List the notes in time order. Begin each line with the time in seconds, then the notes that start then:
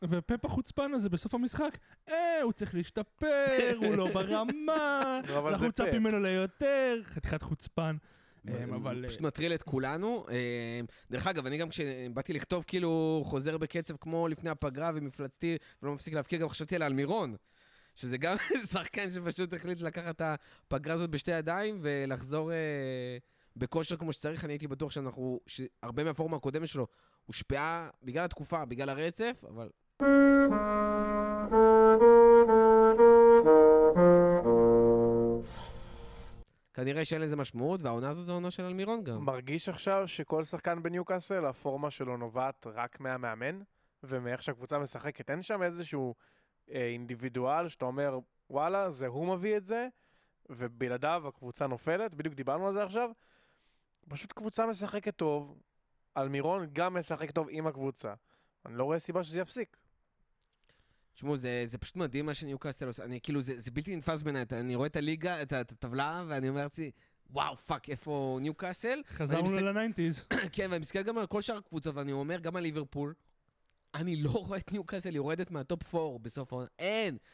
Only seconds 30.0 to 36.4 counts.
30.00 C#4
30.49 G#3
31.50 A3
31.98 A#3
32.45 A3
32.96 A#3
33.42 D#3
33.94 F3
34.42 A#2